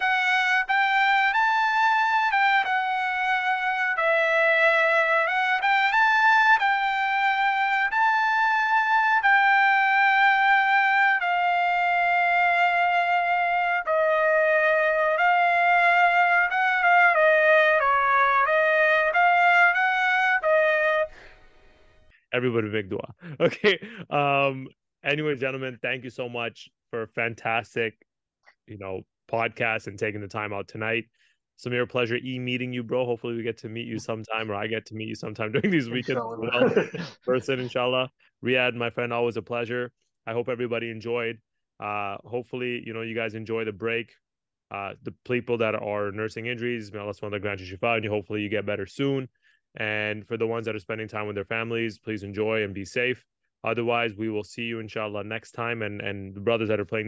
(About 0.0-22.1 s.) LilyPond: \new Staff \with { instrumentName = "trumpet" } { \time 4/4 \tempo 4 = 91 fis''4 g''4 a''4. g''8 | fis''2 e''2 | fis''8 g''8 a''4 g''2 | a''2 g''2~ |
g''4 f''2.~ | f''4 dis''2 f''4~ | f''4 fis''8 f''8 dis''4 cis''4 | dis''4 f''4 fis''4 dis''4 | }